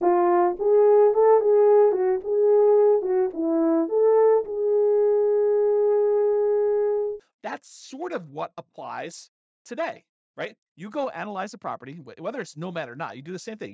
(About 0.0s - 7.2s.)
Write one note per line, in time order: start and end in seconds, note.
0.01 0.56 F4
0.59 1.13 G#4
1.13 1.40 A4
1.40 1.92 G#4
1.92 2.19 F#4
2.23 3.02 G#4
3.02 3.30 F#4
3.33 3.88 E4
3.88 4.44 A4
4.44 7.20 G#4